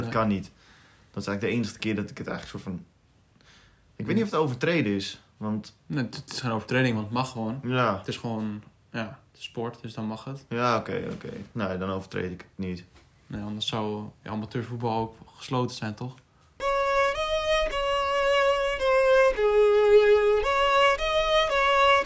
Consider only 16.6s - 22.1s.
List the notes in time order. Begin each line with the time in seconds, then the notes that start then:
16.60 C#5
17.14 D#5
17.71 C#5
18.79 C5
19.36 G#4
20.43 C#5
20.98 D#5
21.49 C#5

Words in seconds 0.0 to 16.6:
Dat kan niet. Dat is eigenlijk de enige keer dat ik het eigenlijk soort van. Ik weet niet of het overtreden is. Want Nee, het is geen overtreding, want het mag gewoon. ja, Het is gewoon, ja, sport, dus dan mag het. ja oké, oké. Nee, dan overtreed ik het niet. Nee, anders zou ja, amateurvoetbal ook gesloten zijn, toch?